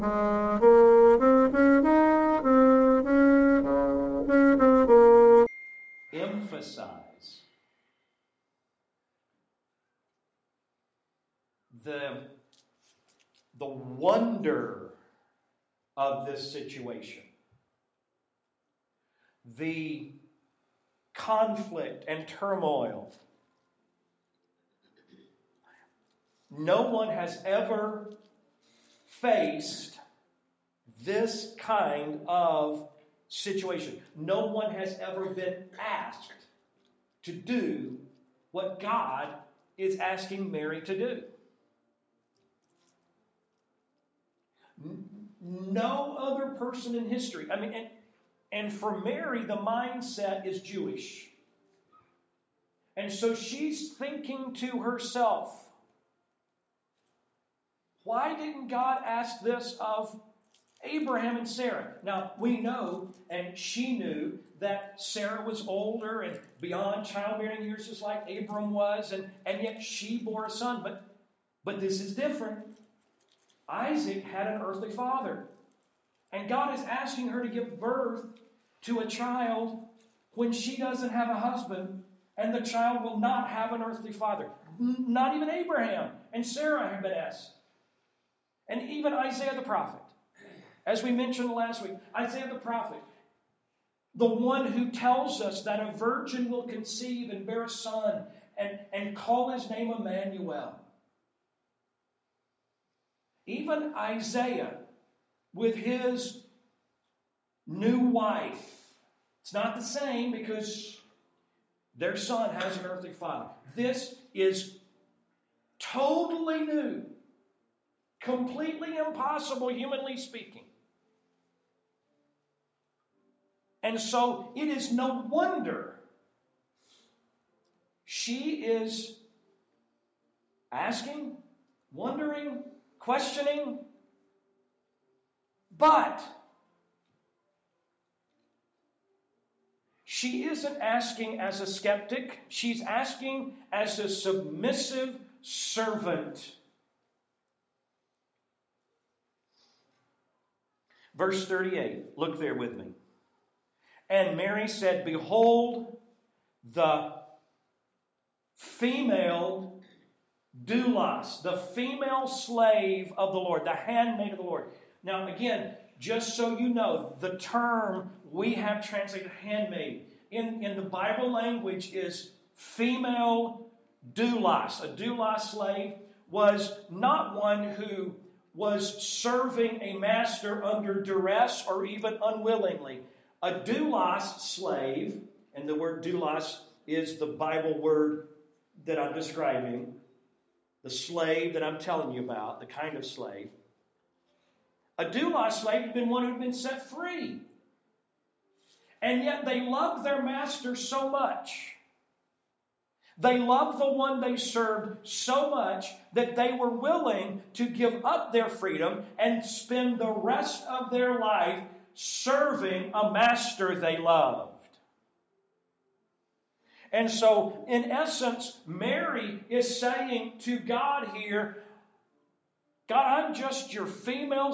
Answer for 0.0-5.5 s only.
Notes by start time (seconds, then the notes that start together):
0.00 G#3
0.60 A#3
1.18 C4
1.52 C#4
1.82 D#4
2.43 C4
3.03 C#4
3.62 C#3
4.27 C#4
4.58 C4
4.87 A#3